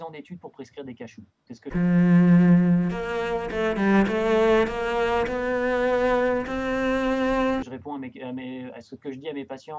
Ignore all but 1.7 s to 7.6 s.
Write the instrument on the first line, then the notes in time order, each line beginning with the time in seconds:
cello
1.73 F3
2.90 A#3
3.50 A3
3.76 G3
4.07 A3
4.67 A#3
5.26 B3
6.46 C4